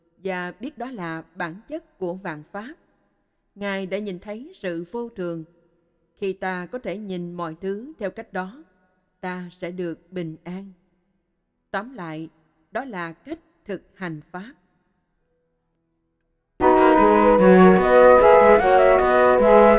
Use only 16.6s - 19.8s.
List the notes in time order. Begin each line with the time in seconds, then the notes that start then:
16.60 B3 D#4 F#4 B4
16.77 A#3
16.98 G#3 G#4
17.22 B4
17.38 F#3 F#4 C#5
17.62 A#4
17.77 B3 B4 D#5
18.19 A#3 G#4 E5
18.39 G#3
18.59 A#3 F#4 C#5 F#5
18.77 E5
18.98 B3 B4 D#5
19.38 G#3 G#4 E5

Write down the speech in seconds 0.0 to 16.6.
và biết đó là bản chất của vạn pháp. Ngài đã nhìn thấy sự vô thường. Khi ta có thể nhìn mọi thứ theo cách đó, ta sẽ được bình an. Tóm lại, đó là cách thực hành Pháp.